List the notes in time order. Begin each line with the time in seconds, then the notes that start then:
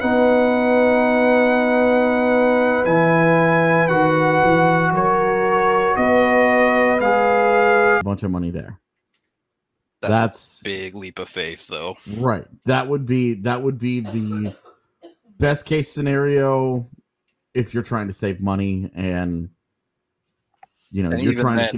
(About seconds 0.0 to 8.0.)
0.00 B3 D#4 B4 F#5
2.85 E3 E4 G#5
3.87 D#3 F#4 F#5
4.44 E3
4.91 F#3 A#4 C#5
5.96 B3 B4 D#5
6.99 G#3 G#4 F5